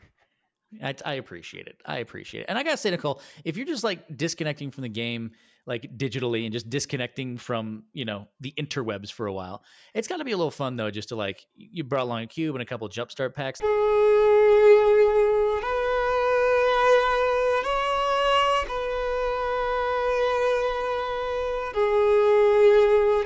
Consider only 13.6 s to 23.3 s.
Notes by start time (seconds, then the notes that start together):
13.60 G#4
15.62 B4
17.64 C#5
18.68 B4
21.73 G#4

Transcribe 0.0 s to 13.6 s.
I, I appreciate it. I appreciate it. And I gotta say, Nicole, if you're just like disconnecting from the game, like digitally, and just disconnecting from you know the interwebs for a while, it's got to be a little fun though, just to like you brought along a cube and a couple jumpstart packs.